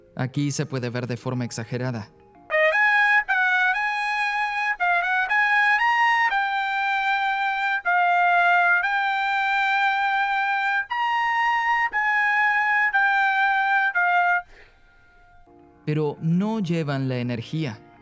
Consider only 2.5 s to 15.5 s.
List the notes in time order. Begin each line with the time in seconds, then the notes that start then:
2.50 D#5
2.71 G#5
3.27 F#5
3.74 G#5
4.79 F5
5.02 F#5
5.29 G#5
5.79 A#5
6.30 G5
7.84 F5
8.82 G5
10.89 A#5
11.91 G#5
12.92 G5
13.93 F5